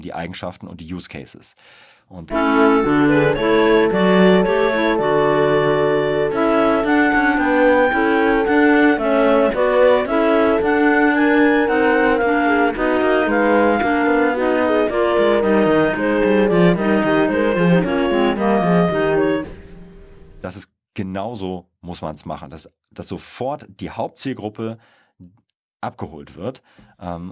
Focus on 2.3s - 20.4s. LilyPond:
<<
  \new Staff \with { instrumentName = "clarinet" } { \time 4/4 \tempo 4 = 112 a'4. b'8 cis''4 d''4 | cis''4 d''2~ d''8 e''8~ | e''8 fis''4 g''2 fis''8~ | fis''8 e''4 d''4 e''4 fis''8~ |
fis''8 gis''4 fis''4 f''4 dis''8~ | dis''8 f''2 dis''4 d''8~ | d''8 dis''4 c''4 d''8 dis''4 | c''4 cis''4 dis''4. cis''8 | }
  \new Staff \with { instrumentName = "horn" } { \time 4/4 e'4 fis'8 gis'8 a'2~ | a'1~ | a'4. b'4 a'4.~ | a'8 cis''4 b'4 a'4.~ |
a'8 ais'2~ ais'8 gis'8 fis'8~ | fis'8 b'4 ais'4 fis'8 gis'8 ais'8~ | ais'4. gis'4. ais'8 g'8 | ais'8 gis'16 g'16 f'4 ais'8 gis'8 g'4 | }
  \new Staff \with { instrumentName = "clarinet" } { \time 4/4 cis'4 d'4 e'4 fis'4 | g'8 e'8 fis'2~ fis'8 e'8~ | e'8 d'2 e'4 d'8~ | d'8 cis'4 fis'4 e'4 d'8~ |
d'4. dis'4 d'4 dis'8~ | dis'4. d'4 dis'4 f'8~ | f'8 dis'2 f'8 dis'4~ | dis'8 f'16 dis'16 cis'8 c'8 ais4 dis'4 | }
  \new Staff \with { instrumentName = "cello" } { \time 4/4 a4 d4 a4 fis4 | a4 d2~ d8 cis'8~ | cis'8 d'8 cis'8 b4 cis'4 d'8~ | d'8 a4 b4 cis'4 d'8~ |
d'4. c'4 ais4 b8 | ais8 gis4 ais8 b4. ais8 | gis8 g8 dis8 gis8 g8 f8 g8 dis8 | gis8 f8 ais8 gis8 g8 f8 dis4 | }
>>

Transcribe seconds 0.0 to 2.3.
die Eigenschaften und die Use Cases. Und